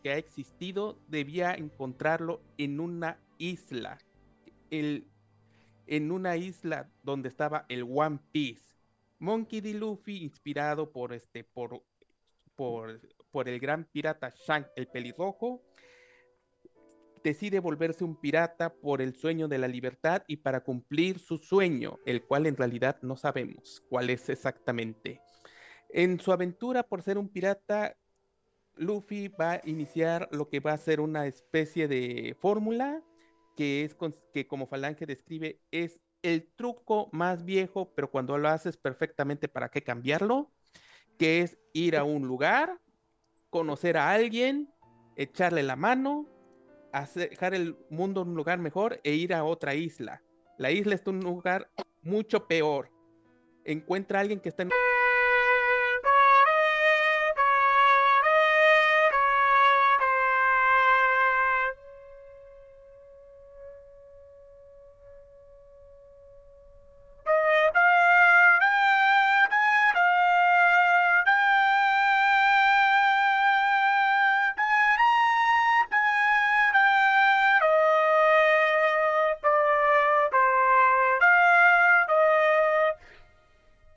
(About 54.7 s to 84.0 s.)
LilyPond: \new Staff \with { instrumentName = "trumpet" } { \time 4/4 \tempo 4 = 68 b'4. cis''8 dis''4 cis''4 | dis''4 cis''4 c''2 | cis''1~ | cis''2~ cis''16 dis''8 f''4 g''16~ |
g''8. gis''8 f''4. g''4~ g''16~ | g''2~ g''8 gis''8 ais''4 | gis''4 g''4 dis''2 | d''4 c''4 f''4 dis''4 | }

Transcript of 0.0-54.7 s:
que ha existido debía encontrarlo en una isla. El en una isla donde estaba el One Piece. Monkey D. Luffy, inspirado por este, por, por, por el gran pirata Shank el pelirrojo, decide volverse un pirata por el sueño de la libertad y para cumplir su sueño, el cual en realidad no sabemos cuál es exactamente. En su aventura por ser un pirata, Luffy va a iniciar lo que va a ser una especie de fórmula que es que como Falange describe es el truco más viejo, pero cuando lo haces perfectamente, ¿para qué cambiarlo? Que es ir a un lugar, conocer a alguien, echarle la mano hacer- dejar el mundo un lugar mejor e ir a otra isla. La isla está en un lugar mucho peor. Encuentra a alguien que está en